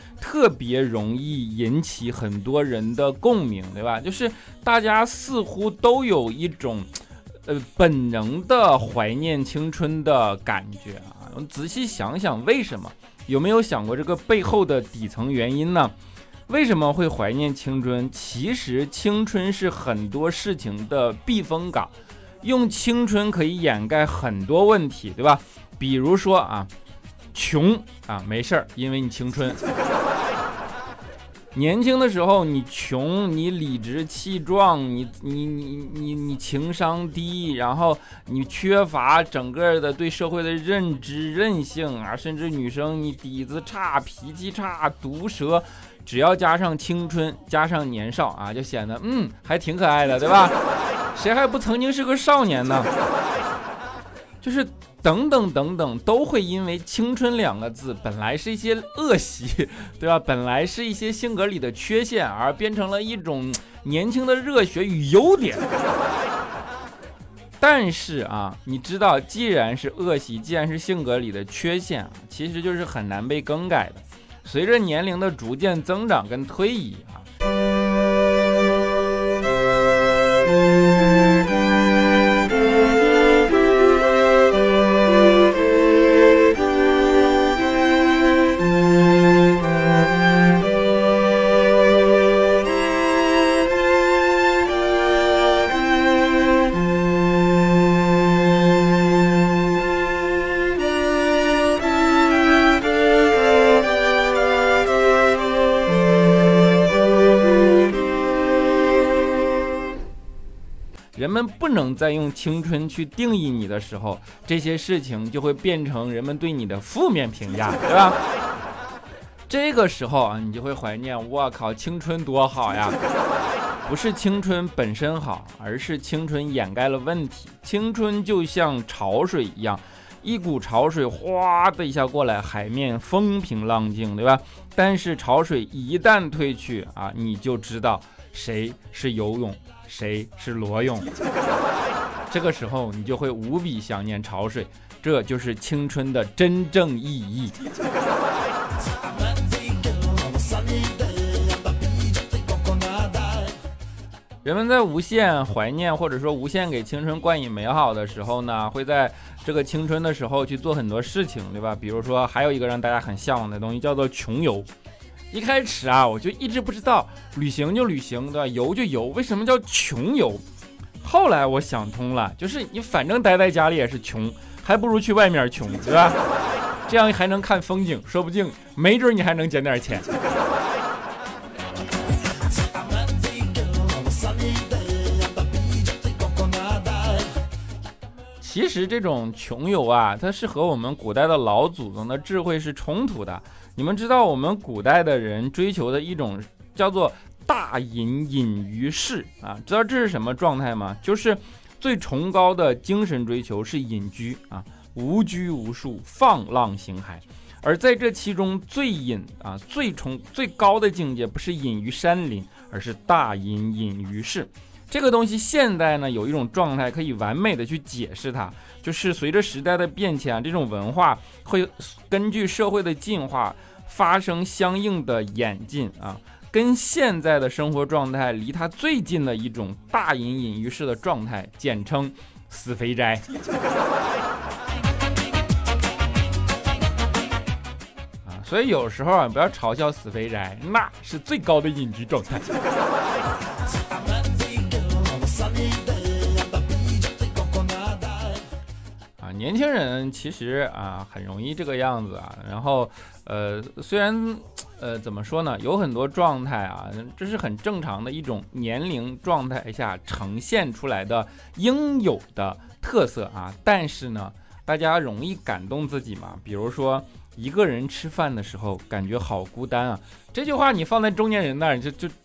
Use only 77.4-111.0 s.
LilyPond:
<<
  \new Staff \with { instrumentName = "violin" } { \time 4/4 \tempo 4 = 59 d''2 e''4 a''4 | g''4 f''4 e''4 d''4 | c''4 g''2 a''4 | g''4 d''2 ais''4 |
a''4 g''2 a''4~ | a''2. ais''4 | a''8 g''8 f''4 g''8 f''8 e''8 d''8~ | d''2 c''2 | }
  \new Staff \with { instrumentName = "violin" } { \time 4/4 b'2 c''2 | b'4 a'4 g'8 c''8 b'4 | a'4 g'4 c''2~ | c''4 b'2 c''4~ |
c''4 d''4 c''2~ | c''2. d''4 | e''4 d''2 c''4~ | c''4 b'4 g'2 | }
  \new Staff \with { instrumentName = "viola" } { \time 4/4 g'2. f'8 e'8 | d'4 c'8 d'8 e'16 f'16 g'4 f'8 | e'4 d'4 e'4 f'4 | g'1 |
f'2 e'4 f'4~ | f'1 | e'4 a'4 g'2 | a'4 g'8 f'8 dis'2 | }
  \new Staff \with { instrumentName = "cello" } { \time 4/4 g2 c4 f4 | g4 a8 b8 c'4 g4 | a4 b4 c'4 f4 | e8 f8 g2 e'4 |
f'4 ais4 c'4 f4~ | f2 f'4 d'4 | cis'4 d'8 c'8 b4 c'4 | f4 g4 c'2 | }
>>